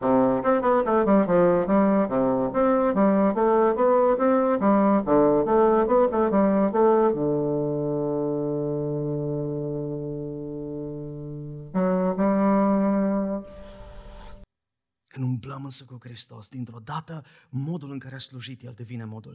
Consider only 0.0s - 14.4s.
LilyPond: \new Staff \with { instrumentName = "bassoon" } { \time 4/4 \tempo 4 = 143 c4 c'8 b8 a8 g8 f4 | g4 c4 c'4 g4 | a4 b4 c'4 g4 | d4 a4 b8 a8 g4 |
a4 d2.~ | d1~ | d1 | fis4 g2. | }